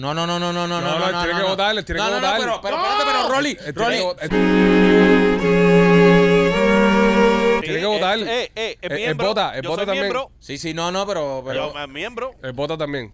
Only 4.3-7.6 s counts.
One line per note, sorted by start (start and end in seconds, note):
4.30 5.40 F#3
4.30 5.40 C4
4.30 5.41 D#4
4.30 5.39 G#4
5.39 6.53 F3
5.39 6.51 C#4
5.39 6.50 G#4
5.39 7.61 C#5
6.50 7.61 G3
6.50 7.61 A#3
6.50 7.61 A#4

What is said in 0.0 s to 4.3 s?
No, no, no, no, no, no, No, no. no, no, tiene no, que no. votar, él tiene no, que no, votar. No, pero, pero, ¡No! espérate, pero, Rolly, Rolly.